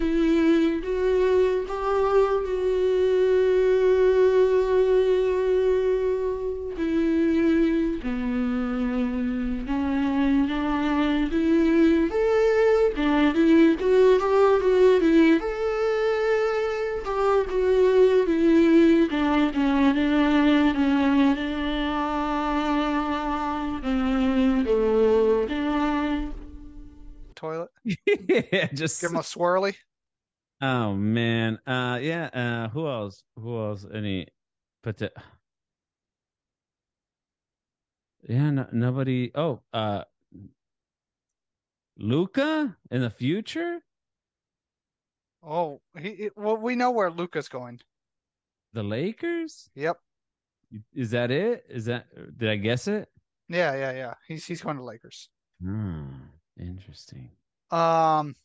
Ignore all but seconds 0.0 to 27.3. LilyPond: \new Staff \with { instrumentName = "viola" } { \time 4/4 \tempo 4 = 73 e'4 fis'4 g'4 fis'4~ | fis'1~ | fis'16 e'4. b2 cis'16~ | cis'8. d'4 e'4 a'4 d'16~ |
d'16 e'8 fis'8 g'8 fis'8 e'8 a'4~ a'16~ | a'8. g'8 fis'4 e'4 d'8 cis'16~ | cis'16 d'4 cis'8. d'2~ | d'4 c'4 a4 d'4 | }